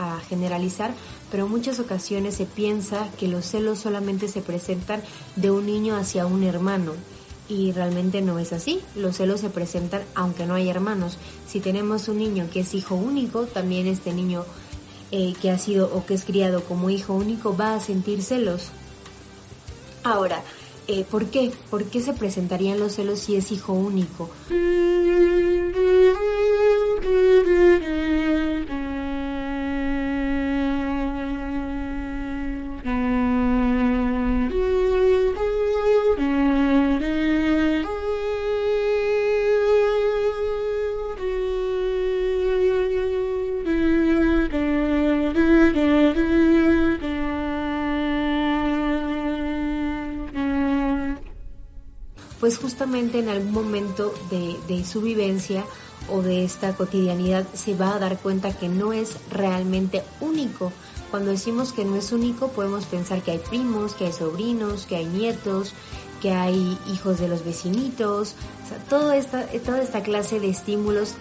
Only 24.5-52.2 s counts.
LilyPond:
\new Staff \with { instrumentName = "viola" } { \time 4/4 \tempo 4 = 72 f'4. fis'8 gis'4 fis'8 f'8 | dis'4 cis'2.~ | cis'2 b2 | fis'4 gis'4 cis'4 dis'4 |
gis'1 | fis'2. e'4 | d'4 e'8 d'8 e'4 d'4~ | d'2. cis'4 | }